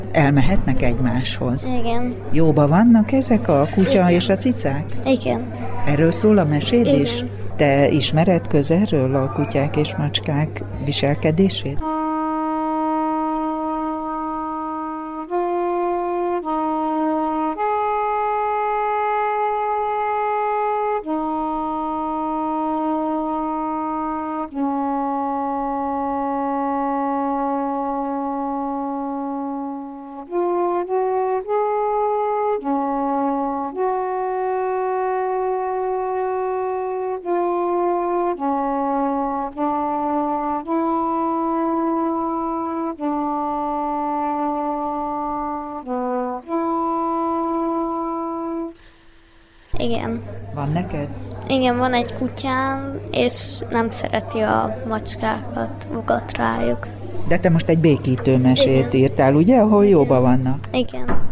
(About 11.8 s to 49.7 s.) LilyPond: \new Staff \with { instrumentName = "saxophone" } { \time 4/4 \tempo 4 = 52 dis'2. f'4 | dis'4 gis'2. | dis'2. cis'4~ | cis'1 |
f'8 fis'8 gis'4 cis'4 fis'4~ | fis'2 f'4 cis'4 | d'4 e'2 d'4~ | d'4. b8 e'2 | }